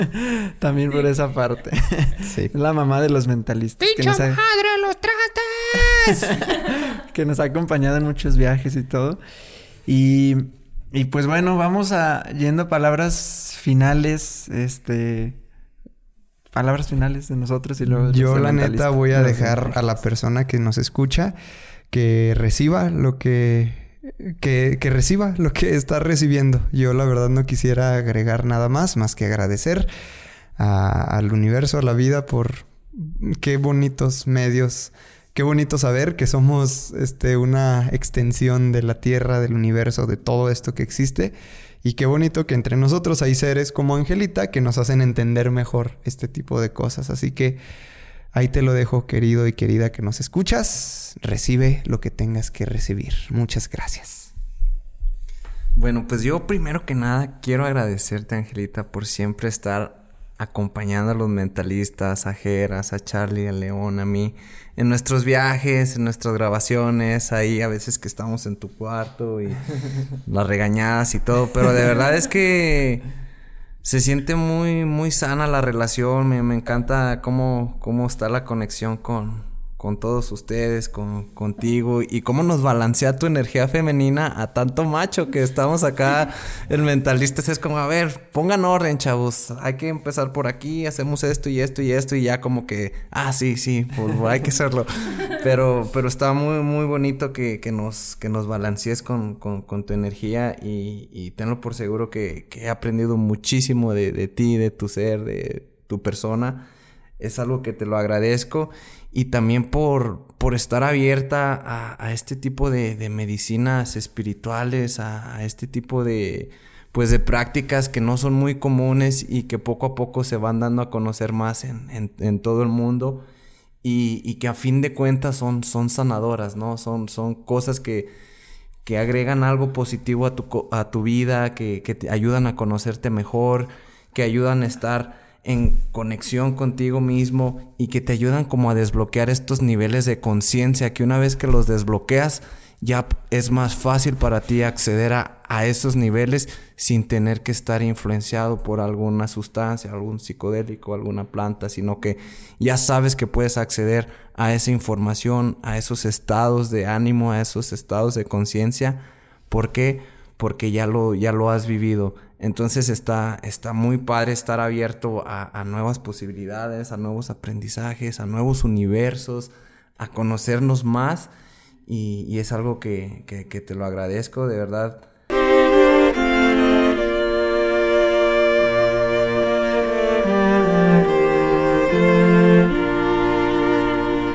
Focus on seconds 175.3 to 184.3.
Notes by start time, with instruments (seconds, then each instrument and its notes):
175.30 cello C4, viola D#4, violin G4 C5
175.72 cello A#3, viola D4
176.13 cello A3, viola C4, violin F4 F5
176.57 violin D#5
176.96 cello A#3, viola A#3, violin D5
178.61 cello A#2
179.42 cello A#3
179.85 cello A3
180.23 cello G3, violin G4
180.64 cello F3
181.06 cello D#3, violin C5
181.89 cello F3, viola A3, violin F4
182.70 cello A#2, viola D4, violin A#4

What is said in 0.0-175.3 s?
también por esa parte. Sí. La mamá de los mentalistas. ¡Pinche nos ha- madre los trastes! que nos ha acompañado en muchos viajes y todo. Y, y pues bueno, vamos a yendo a palabras finales, este palabras finales de nosotros y luego Yo la neta voy a dejar a la persona que nos escucha que reciba lo que, que que reciba lo que está recibiendo. Yo la verdad no quisiera agregar nada más más que agradecer a- al universo, a la vida por qué bonitos medios, qué bonito saber que somos este una extensión de la Tierra, del universo, de todo esto que existe. Y qué bonito que entre nosotros hay seres como Angelita que nos hacen entender mejor este tipo de cosas. Así que ahí te lo dejo, querido y querida que nos escuchas. Recibe lo que tengas que recibir. Muchas gracias. Bueno, pues yo primero que nada quiero agradecerte, Angelita, por siempre estar acompañando a los mentalistas, a Jeras, a Charlie, a León, a mí, en nuestros viajes, en nuestras grabaciones, ahí a veces que estamos en tu cuarto y las regañadas y todo, pero de verdad es que se siente muy, muy sana la relación, me, me encanta cómo, cómo está la conexión con, con todos ustedes, con, contigo, y cómo nos balancea tu energía femenina a tanto macho que estamos acá, el mentalista es como, a ver, pongan orden, chavos, hay que empezar por aquí, hacemos esto y esto y esto, y ya como que, ah, sí, sí, pues hay que hacerlo. Pero, pero está muy, muy bonito que, que nos, que nos balancees con, con, con tu energía y, y tenlo por seguro que, que he aprendido muchísimo de, de ti, de tu ser, de tu persona. Es algo que te lo agradezco y también por, por estar abierta a, este tipo de, medicinas espirituales, a, este tipo de, pues de prácticas que no son muy comunes y que poco a poco se van dando a conocer más en, en- todo el mundo y, y que a fin de cuentas son, son sanadoras, ¿no? Son, son cosas que, que agregan algo positivo a tu, a tu vida, que, que te ayudan a conocerte mejor, que ayudan a estar en conexión contigo mismo y que te ayudan como a desbloquear estos niveles de conciencia que una vez que los desbloqueas ya es más fácil para ti acceder a, a esos niveles sin tener que estar influenciado por alguna sustancia, algún psicodélico, alguna planta, sino que ya sabes que puedes acceder a esa información, a esos estados de ánimo, a esos estados de conciencia. ¿Por qué? Porque ya lo, ya lo has vivido. Entonces está, está muy padre estar abierto a, nuevas posibilidades, a nuevos aprendizajes, a nuevos universos, a conocernos más. Y, y es algo que- que te lo agradezco, de verdad.